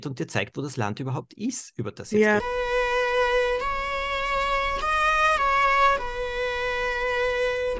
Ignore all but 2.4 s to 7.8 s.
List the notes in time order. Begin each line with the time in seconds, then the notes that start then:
2.40 B4
3.59 C#5
4.81 D#5
5.37 C#5
5.97 B4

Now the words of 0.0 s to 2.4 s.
und dir zeigt, wo das Land überhaupt ist, über das jetzt ja.